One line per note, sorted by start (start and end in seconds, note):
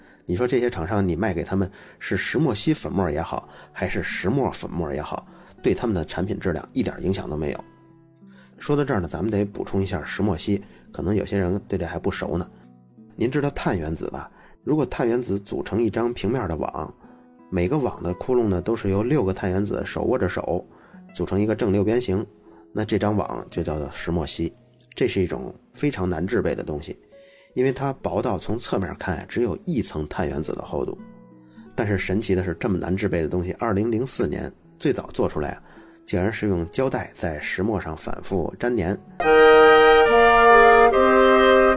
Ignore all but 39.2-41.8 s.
39.20 40.07 D#3
39.20 40.50 A#4
39.20 40.04 D#5
39.20 40.07 G5
40.04 40.91 A#3
40.04 40.89 D5
40.04 40.91 F5
40.50 40.90 G#4
40.90 41.76 C4
40.90 41.75 G4
40.90 41.76 C5
40.90 41.76 D#5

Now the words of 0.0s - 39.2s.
你说这些厂商，你卖给他们是石墨烯粉末也好，还是石墨粉末也好，对他们的产品质量一点影响都没有。说到这儿呢，咱们得补充一下石墨烯，可能有些人对这还不熟呢。您知道碳原子吧？如果碳原子组成一张平面的网，每个网的窟窿呢都是由六个碳原子手握着手组成一个正六边形，那这张网就叫做石墨烯。这是一种非常难制备的东西，因为它薄到从侧面看只有一层碳原子的厚度。但是神奇的是，这么难制备的东西，二零零四年最早做出来。竟然是用胶带在石墨上反复粘粘，